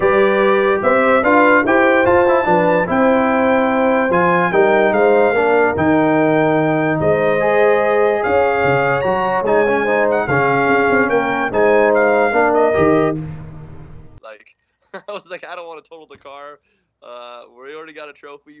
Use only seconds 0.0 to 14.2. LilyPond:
<<
  \new Staff \with { instrumentName = "trumpet" } { \time 4/4 \tempo 4 = 146 d''2 e''4 f''4 | g''4 a''2 g''4~ | g''2 gis''4 g''4 | f''2 g''2~ |
g''4 dis''2. | f''2 ais''4 gis''4~ | gis''8 fis''8 f''2 g''4 | gis''4 f''4. dis''4. | }
  \new Staff \with { instrumentName = "horn" } { \time 4/4 b'2 c''4 b'4 | c''2 b'4 c''4~ | c''2. ais'4 | c''4 ais'2.~ |
ais'4 c''2. | cis''1 | c''4 gis'2 ais'4 | c''2 ais'2 | }
  \new Staff \with { instrumentName = "trombone" } { \time 4/4 g'2. f'4 | g'4 f'8 e'8 d'4 e'4~ | e'2 f'4 dis'4~ | dis'4 d'4 dis'2~ |
dis'2 gis'2~ | gis'2 fis'4 dis'8 cis'8 | dis'4 cis'2. | dis'2 d'4 g'4 | }
  \new Staff \with { instrumentName = "tuba" } { \time 4/4 g2 c'4 d'4 | e'4 f'4 f4 c'4~ | c'2 f4 g4 | gis4 ais4 dis2~ |
dis4 gis2. | cis'4 cis4 fis4 gis4~ | gis4 cis4 cis'8 c'8 ais4 | gis2 ais4 dis4 | }
>>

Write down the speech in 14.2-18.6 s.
Like I was like, I don't want to total the car. Uh, we already got a trophy.